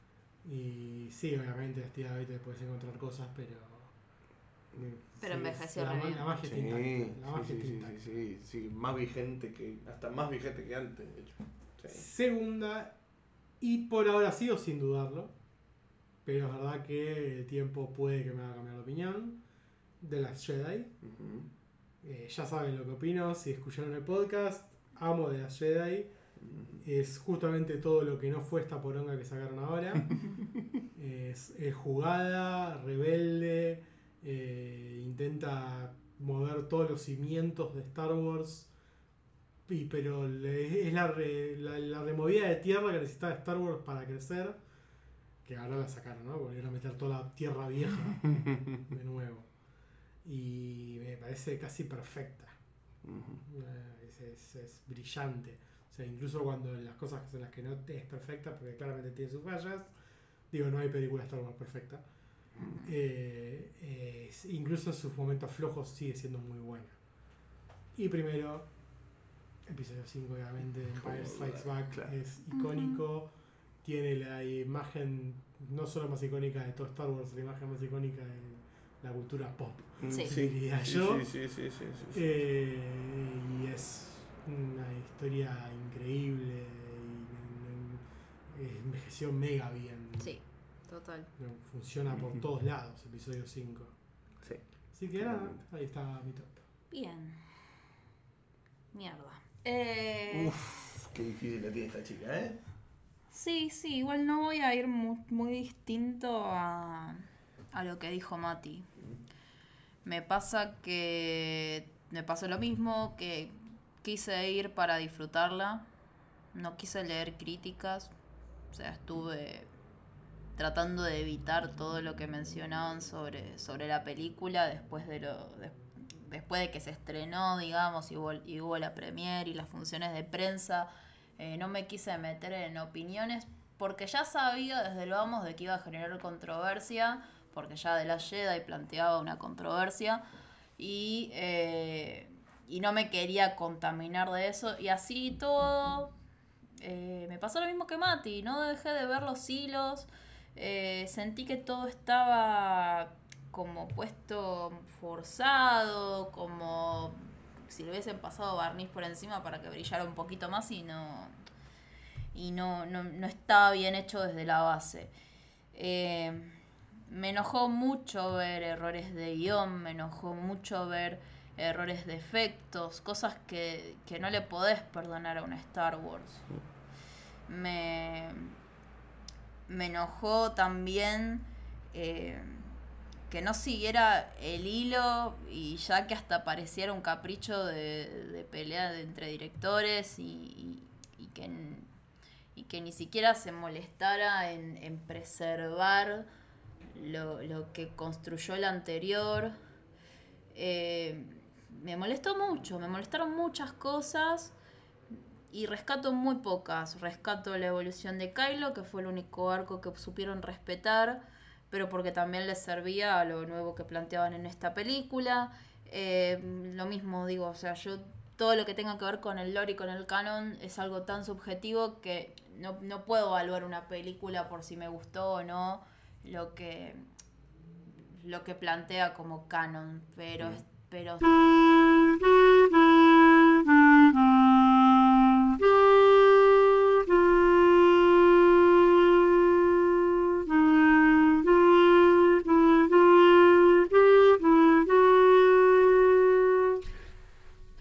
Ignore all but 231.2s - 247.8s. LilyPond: \new Staff \with { instrumentName = "clarinet" } { \time 4/4 \tempo 4 = 123 e'2 fis'4 e'4~ | e'4 d'4 c'2~ | c'4 g'2. | f'1~ |
f'2. dis'4~ | dis'4 f'2 e'4 | f'2 g'4 e'4 | fis'1 | }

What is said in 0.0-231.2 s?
Y sí, obviamente, el día de hoy te puedes encontrar cosas, pero. eh, Pero sí, envejeció la, bien. la magia Sí, está intacta. La sí, magia sí, está más vigente que, hasta más vigente que antes, de hecho. Sí. Segunda, y por ahora sigo sin dudarlo, pero es verdad que el tiempo puede que me haga cambiar de opinión. De las Jedi. Eh, ya saben lo que opino, si escucharon el podcast, amo de las Jedi. Es justamente todo lo que no fue esta poronga que sacaron ahora. es, es jugada, rebelde, eh, intenta mover todos los cimientos de Star Wars. Y, pero le- es la, re- la, la removida de tierra que necesitaba Star Wars para crecer. Que ahora la sacaron, ¿no? Volvieron a meter toda la tierra vieja de nuevo. Y me parece casi perfecta. Eh, Es, es- es brillante. O sea, incluso cuando las cosas en las que no es perfecta, porque claramente tiene sus fallas, digo, no hay película de Star Wars perfecta. Eh, eh, incluso en sus momentos flojos sigue siendo muy buena. Y primero, episodio 5, obviamente, Empire Strikes Back claro. es icónico. Tiene la imagen no solo más icónica de todo Star Wars, la imagen más icónica de la cultura pop. Sí. Sí, Diría sí, yo. sí, sí, sí, sí, sí. Eh, y es una historia increíble y, y- envejeció mega bien. Sí, total. Funciona por todos lados, episodio 5. Sí. Así que nada, ahí está mi top. Bien. Mierda. Eh, Uf, qué difícil la tiene esta chica, ¿eh? Sí, sí, igual no voy a ir mu- muy, distinto a, a lo que dijo Mati. Me pasa que me pasó lo mismo, que quise ir para disfrutarla, no quise leer críticas, o sea, estuve tratando de evitar todo lo que mencionaban sobre, sobre la película después de lo de- después de que se estrenó, digamos, y hubo, la premiere y las funciones de prensa. Eh, no me quise meter en opiniones porque ya sabía desde lo vamos de que iba a generar controversia, porque ya de la Jedi planteaba una controversia, y, eh, y no me quería contaminar de eso, y así todo. eh, me pasó lo mismo que Mati, no dejé de ver los hilos, eh, sentí que todo estaba como puesto forzado, como si le hubiesen pasado barniz por encima para que brillara un poquito más y no y no, no, no estaba bien hecho desde la base. Eh, me enojó mucho ver errores de guion, me enojó mucho ver errores de efectos, cosas que, que no le podés perdonar a una Star Wars. Me, me enojó también eh, que no siguiera el hilo y ya que hasta pareciera un capricho de, de pelea de- entre directores y, y- y que, y que ni siquiera se molestara en, en preservar lo, lo que construyó el anterior. Eh, me molestó mucho, me molestaron muchas cosas y rescato muy pocas. Rescato la evolución de Kylo, que fue el único arco que supieron respetar, pero porque también les servía a lo nuevo que planteaban en esta película. Eh, lo mismo digo, o sea, yo todo lo que tenga que ver con el lore y con el canon es algo tan subjetivo que no, no puedo evaluar una película por si me gustó o no lo que lo que plantea como canon, pero, Mm. pero